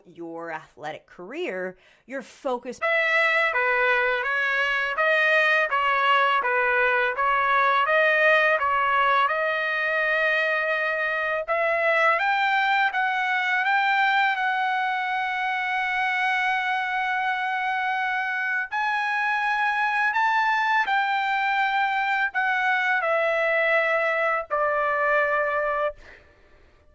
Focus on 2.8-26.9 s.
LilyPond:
\new Staff \with { instrumentName = "trumpet" } { \time 4/4 \tempo 4 = 83 e''4 b'4 cis''4 dis''4 | cis''4 b'4 cis''4 dis''4 | cis''4 dis''2. | e''4 g''4 fis''4 g''4 |
fis''1~ | fis''2 gis''2 | a''4 g''2 fis''4 | e''2 d''2 | }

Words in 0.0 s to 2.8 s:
your athletic career, your focus